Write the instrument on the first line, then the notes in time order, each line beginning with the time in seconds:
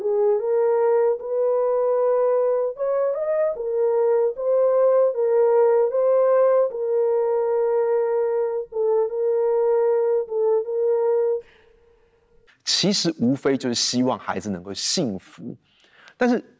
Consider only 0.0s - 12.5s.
horn
0.00 G#4
0.39 A#4
1.19 B4
2.76 C#5
3.14 D#5
3.56 A#4
4.36 C5
5.14 A#4
5.91 C5
6.70 A#4
8.72 A4
9.09 A#4
10.27 A4
10.64 A#4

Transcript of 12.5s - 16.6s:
其实无非就是希望孩子能够幸福。但是